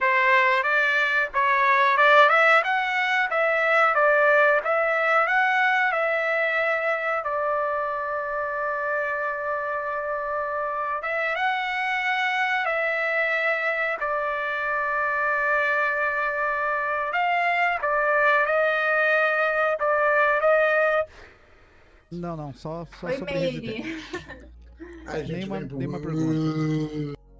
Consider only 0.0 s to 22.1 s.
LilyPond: \new Staff \with { instrumentName = "trumpet" } { \time 4/4 \tempo 4 = 91 c''4 d''4 cis''4 d''8 e''8 | fis''4 e''4 d''4 e''4 | fis''4 e''2 d''4~ | d''1~ |
d''8. e''8 fis''2 e''8.~ | e''4~ e''16 d''2~ d''8.~ | d''2 f''4 d''4 | dis''2 d''4 dis''4 | }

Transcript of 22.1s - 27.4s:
Não, não, só, só Oi, sobre Resident. A gente Nenhuma- vem pro- nenhuma pergunta.